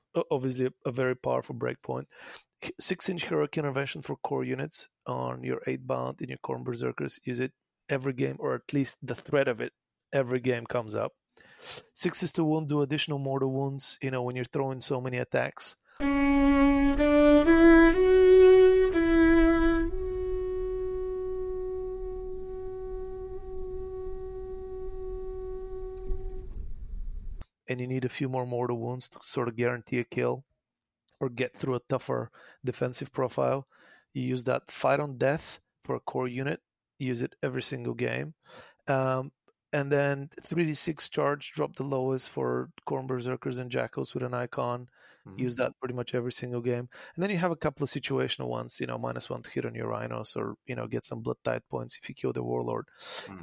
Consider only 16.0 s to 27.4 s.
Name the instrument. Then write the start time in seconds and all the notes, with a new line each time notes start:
viola
16.00 C#4
16.97 D4
17.45 E4
17.93 F#4
18.93 E4
19.88 F#4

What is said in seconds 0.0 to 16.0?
obviously a, a very powerful breakpoint. Six inch heroic intervention for core units on your Eightbound in your Khorne berserkers. Use it every game, or at least the threat of it every game comes up. Six is to wound do additional mortal wounds. You know, when you're throwing so many attacks